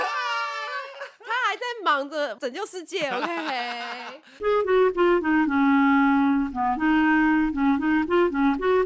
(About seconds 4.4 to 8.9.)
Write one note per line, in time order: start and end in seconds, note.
4.40 4.64 G#4
4.64 4.90 F#4
4.94 5.20 F4
5.20 5.46 D#4
5.46 6.50 C#4
6.52 6.76 B3
6.76 7.52 D#4
7.52 7.78 C#4
7.78 8.04 D#4
8.07 8.29 F4
8.29 8.55 C#4
8.58 8.84 F#4